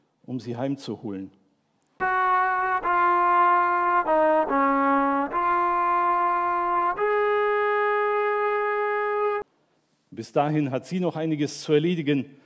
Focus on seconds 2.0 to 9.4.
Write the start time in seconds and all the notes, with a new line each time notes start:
2.00 F#4
2.83 F4
4.05 D#4
4.48 C#4
5.31 F4
6.97 G#4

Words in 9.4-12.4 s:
Bis dahin hat sie noch einiges zu erledigen